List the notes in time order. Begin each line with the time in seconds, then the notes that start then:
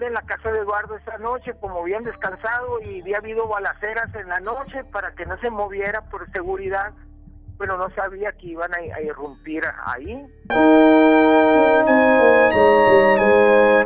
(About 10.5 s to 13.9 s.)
10.50 D#4 A#4 G5
11.55 C#4
11.85 C4 C5 G#5
12.19 A#3
12.51 G#3 C#5 A#5
12.87 G3
13.17 G#3 C5 G#5